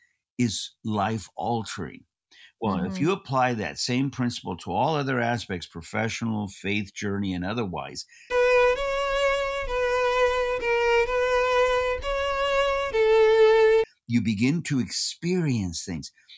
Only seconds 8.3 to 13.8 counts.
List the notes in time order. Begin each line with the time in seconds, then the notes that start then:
8.30 B4
8.75 C#5
9.67 B4
10.60 A#4
11.06 B4
12.02 C#5
12.92 A4